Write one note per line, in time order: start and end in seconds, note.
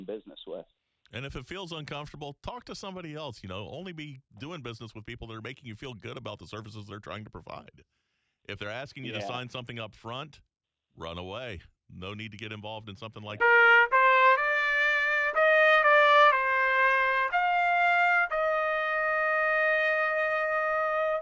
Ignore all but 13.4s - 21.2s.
13.40 13.89 A#4
13.91 14.36 C5
14.36 15.34 D5
15.34 15.83 D#5
15.83 16.32 D5
16.32 17.29 C5
17.32 18.29 F5
18.30 21.21 D#5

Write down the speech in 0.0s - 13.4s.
business with. And if it feels uncomfortable, talk to somebody else. You know, only be doing business with people that are making you feel good about the services they're trying to provide. If they're asking you yeah. to sign something up front, run away. No need to get involved in something like